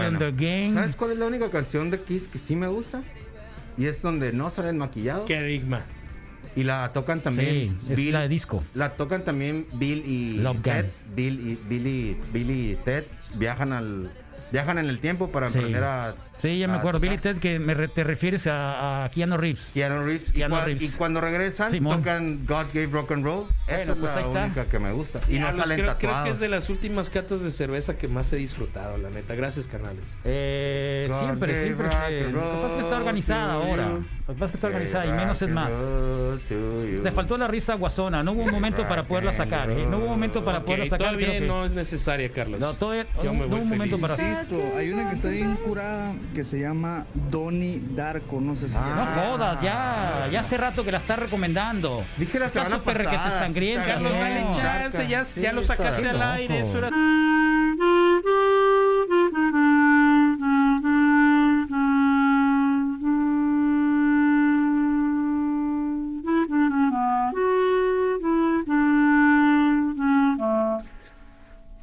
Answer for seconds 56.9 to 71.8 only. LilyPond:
\new Staff \with { instrumentName = "clarinet" } { \time 4/4 \tempo 4 = 138 dis'2 f'4 g'4~ | g'4 f'8 dis'8 d'2 | cis'4 d'2 cis'4~ | cis'2 d'2~ |
d'1~ | d'4. e'8 d'8 cis'8 b4 | fis'2 e'4 d'4~ | d'2 cis'4 a4 | }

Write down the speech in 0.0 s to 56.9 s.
and the Gang. ¿Sabes cuál es la única canción de Kiss que sí me gusta? Y es donde no salen maquillados. Qué enigma. Y la tocan también Sí, es la de disco. La tocan también Bill y Love Gun. Ted. Bill y Billy, Billy y Ted viajan al viajan en el tiempo para Sí. aprender a Sí, ya me acuerdo. tocar. Billy Ted, que me re- te refieres a, a Keanu Reeves. Keanu Reeves. Y, Keanu cua- Reeves. y cuando regresan Simón. tocan God Gave Rock and Roll. Esa Bueno, es pues la ahí está. única que me gusta. Y no Carlos, salen creo, creo que es de las últimas catas de cerveza que más he disfrutado, la neta. Gracias, canales. Eh, siempre, siempre. se- Lo que pasa es que está organizada ahora. you. Lo que pasa es que está organizada y menos es más. Le faltó la risa guasona. No hubo un momento para poderla sacar. ¿eh? No hubo un momento para Ok, poderla sacar. todavía creo que- no es necesaria, Carlos. No, todavía Yo no, me no voy hubo un momento para. Hay una que está bien curada que se llama Donnie Darko, no sé si No jodas, ya, ya hace rato que la está recomendando. Dije la está súper requete sangrienta. Carlos, no. dale chance, ya, Sí, ya lo sacaste al aire, eso era